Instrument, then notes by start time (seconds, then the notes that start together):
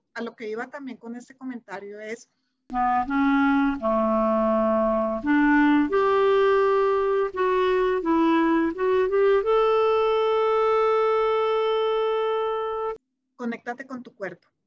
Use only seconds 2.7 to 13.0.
clarinet
2.70 B3
3.06 C#4
3.80 A3
5.23 D4
5.89 G4
7.33 F#4
8.01 E4
8.74 F#4
9.09 G4
9.43 A4